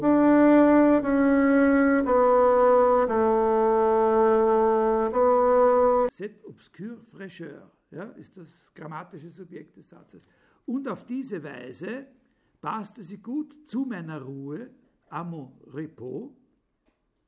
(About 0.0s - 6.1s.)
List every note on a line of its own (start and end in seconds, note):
0.00 1.02 D4
1.02 2.03 C#4
2.05 3.07 B3
3.07 5.11 A3
5.11 6.09 B3